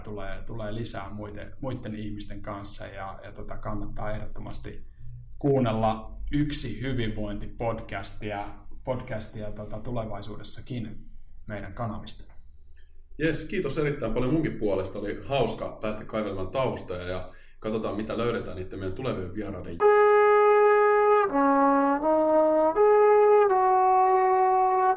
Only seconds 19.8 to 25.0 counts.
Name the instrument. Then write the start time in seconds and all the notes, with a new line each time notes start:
trombone
19.80 G#4
21.28 C#4
22.01 D#4
22.75 G#4
23.49 F#4